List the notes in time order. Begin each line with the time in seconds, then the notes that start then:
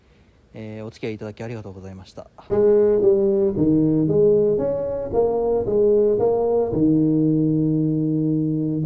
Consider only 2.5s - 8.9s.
2.50 G#3
3.01 G3
3.56 D#3
4.08 G#3
4.58 C#4
5.13 A#3
5.66 G#3
6.19 A#3
6.72 D#3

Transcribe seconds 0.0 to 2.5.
えー、お付き合いいただきありがとうございました。